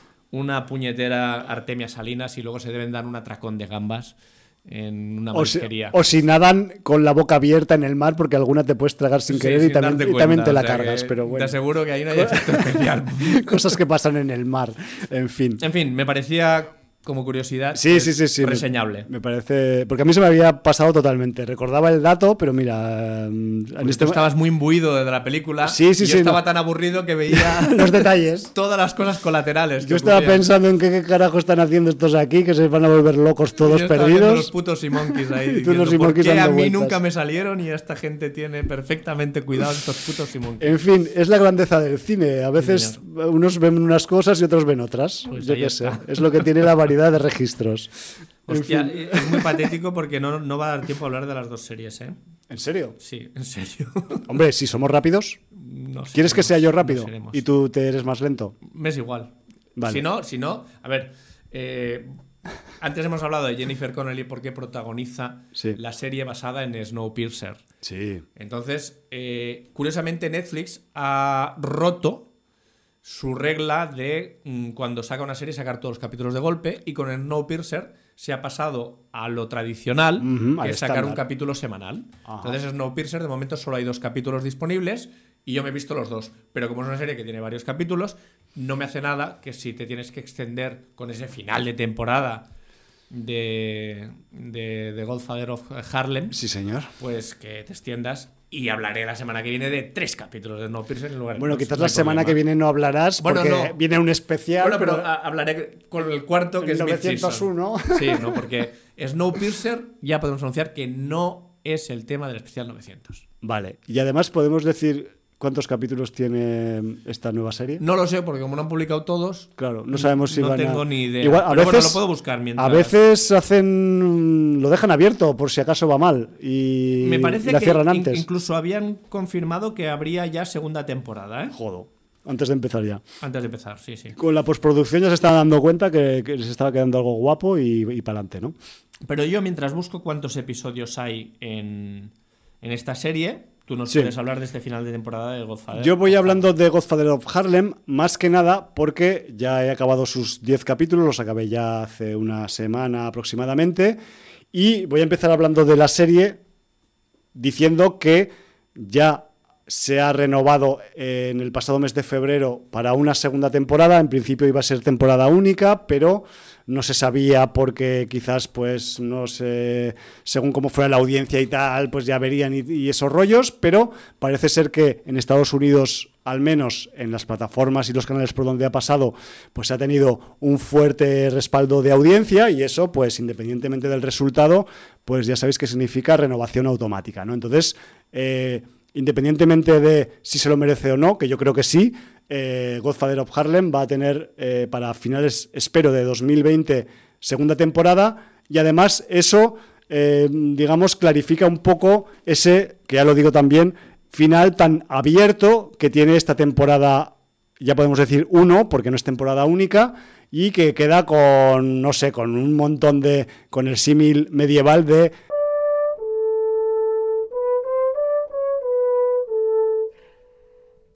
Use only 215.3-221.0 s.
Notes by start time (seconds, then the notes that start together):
215.30 D5
215.98 A4
217.31 B4
217.63 C5
217.95 D5
218.30 C#5
218.61 B4
219.27 A4